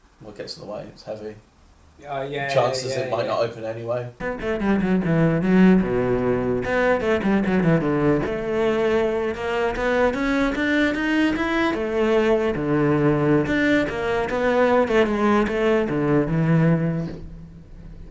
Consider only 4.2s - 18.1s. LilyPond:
\new Staff \with { instrumentName = "cello" } { \time 4/4 \tempo 4 = 149 b8 a8 g8 fis8 e4 fis4 | b,2 b4 a8 g8 | fis8 e8 d4 a2~ | a8. ais4 b4 cis'4 d'16~ |
d'8. dis'4 e'4 a4~ a16~ | a8. d2~ d16 d'4 | ais4 b4. a8 gis4 | a4 d4 e2 | }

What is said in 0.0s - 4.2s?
well, it gets in the way. It's heavy. uh, yeah, Chances yeah, it might yeah. not open anyway.